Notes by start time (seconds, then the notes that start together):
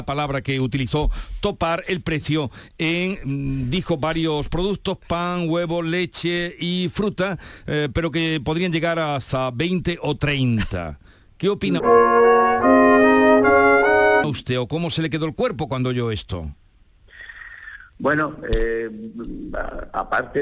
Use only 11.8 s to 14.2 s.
11.80 A#3 F4 A#4 C#5
12.23 F#4
12.60 C4 F4 G#4 D#5
13.01 D#4
13.40 C#4 F5
13.83 D#4 F#5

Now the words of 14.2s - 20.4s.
usted o cómo se le quedó el cuerpo cuando oyó esto? Bueno, eh, aparte